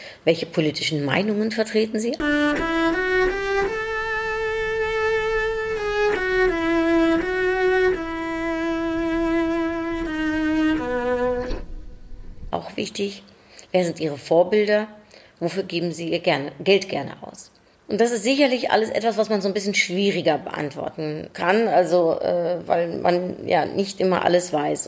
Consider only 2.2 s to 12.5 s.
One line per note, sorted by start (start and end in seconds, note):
2.20 2.56 D4
2.59 2.93 E4
2.93 3.29 F#4
3.29 3.65 G4
3.65 5.77 A4
5.77 6.13 G#4
6.15 6.49 F#4
6.49 7.20 E4
7.21 7.93 F#4
7.94 10.06 E4
10.06 10.77 D#4
10.78 11.50 B3